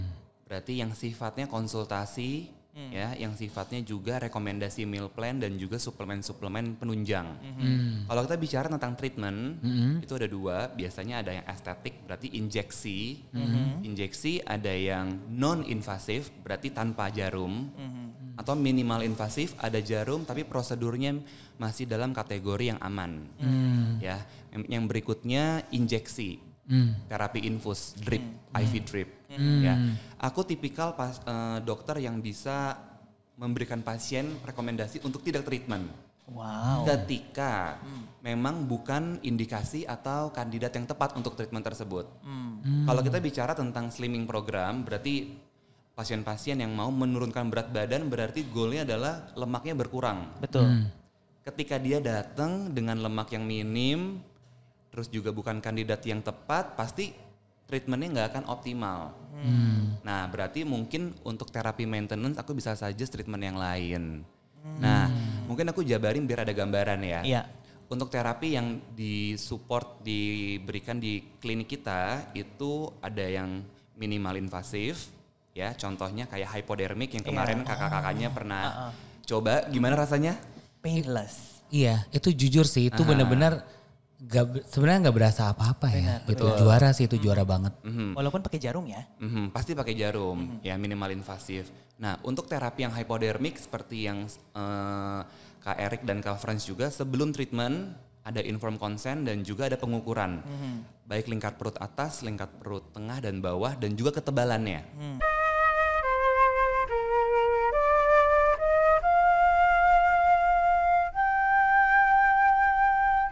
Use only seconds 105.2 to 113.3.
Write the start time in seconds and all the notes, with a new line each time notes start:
105.20 D#5
106.02 C5
106.89 A#4
107.72 D5
108.58 D#5
109.01 F5
111.11 G5